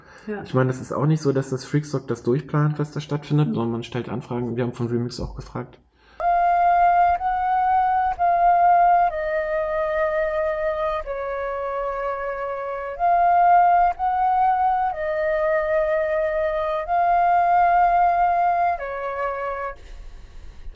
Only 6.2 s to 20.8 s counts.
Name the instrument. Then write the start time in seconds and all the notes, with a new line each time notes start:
flute
6.20 F5
7.17 F#5
8.17 F5
9.09 D#5
11.04 C#5
12.96 F5
13.96 F#5
14.92 D#5
16.85 F5
18.79 C#5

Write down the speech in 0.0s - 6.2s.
Ja. Ich meine, das ist auch nicht so, dass das Freakstock das durchplant, was da stattfindet, sondern man stellt Anfragen. Wir haben von Remix auch gefragt.